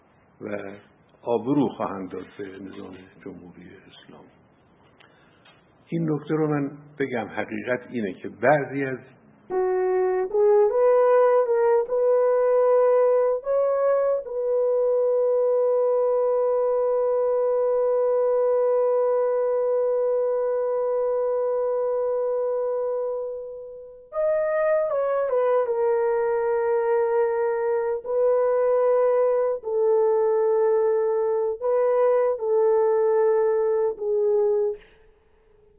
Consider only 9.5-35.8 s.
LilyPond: \new Staff \with { instrumentName = "horn" } { \time 4/4 \tempo 4 = 76 fis'4 gis'8 b'4 ais'8 b'4~ | b'4 cis''4 b'2~ | b'1~ | b'1~ |
b'2~ b'8 dis''4 cis''8 | b'8 ais'2. b'8~ | b'4. a'2~ a'8 | b'4 a'2 gis'4 | }